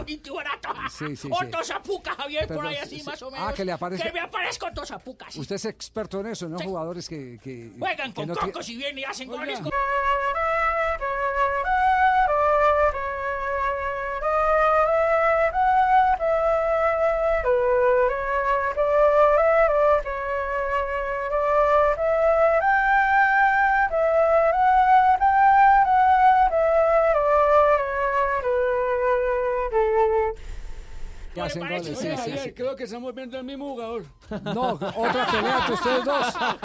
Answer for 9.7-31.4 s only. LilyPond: \new Staff \with { instrumentName = "flute" } { \time 4/4 \tempo 4 = 93 cis''4 e''4 cis''4 fis''4 | d''4 cis''2 dis''4 | e''4 fis''4 e''2 | b'4 cis''4 d''4 e''8 d''8 |
cis''2 d''4 e''4 | g''2 e''4 fis''4 | g''4 fis''4 e''4 d''4 | cis''4 b'2 a'4 | }